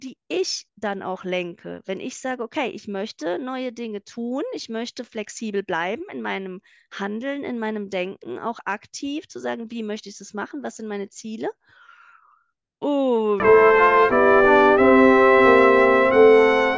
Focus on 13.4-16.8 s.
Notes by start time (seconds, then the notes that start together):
13.40 A3 E4 A4 C5
13.77 F4
14.08 B3 E4 G4 D5
14.45 D4
14.77 C4 E5
15.44 A#3
16.11 A3 A4 F#5